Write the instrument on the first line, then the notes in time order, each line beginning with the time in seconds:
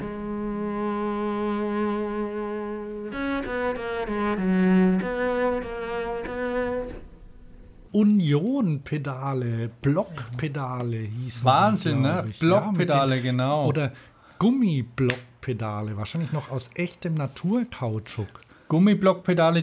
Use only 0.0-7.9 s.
cello
0.00 G#3
3.12 C#4
3.45 B3
3.76 A#3
4.07 G#3
4.37 F#3
5.01 B3
5.62 A#3
6.26 B3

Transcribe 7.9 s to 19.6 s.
Union-Pedale, Blockpedale hießen. Wahnsinn, die, ne? Blockpedale, den- genau. Oder Gummiblockpedale, wahrscheinlich noch aus echtem Naturkautschuk. Gummiblockpedale,